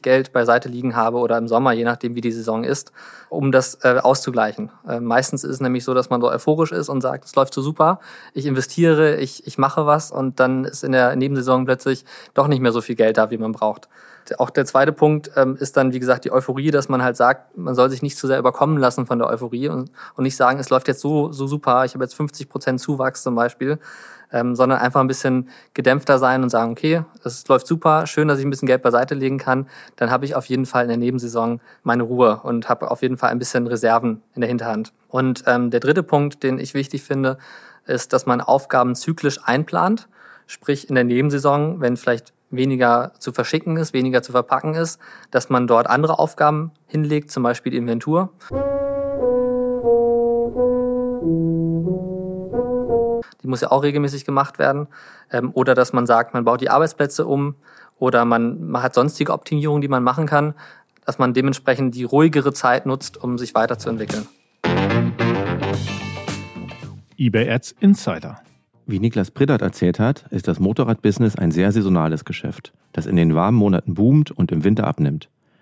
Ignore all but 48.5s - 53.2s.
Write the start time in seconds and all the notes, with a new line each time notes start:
48.52 C#4
49.19 B3
49.83 A#3
50.55 B3
51.21 E3
51.84 F#3
52.52 B3
52.88 A#3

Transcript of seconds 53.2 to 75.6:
die muss ja auch regelmäßig gemacht werden, ähm, oder dass man sagt, man baut die Arbeitsplätze um, oder man, man hat sonstige Optimierungen, die man machen kann, dass man dementsprechend die ruhigere Zeit nutzt, um sich weiterzuentwickeln. eBay Ads Insider. Wie Niklas Priddert erzählt hat, ist das Motorradbusiness ein sehr saisonales Geschäft, das in den warmen Monaten boomt und im Winter abnimmt.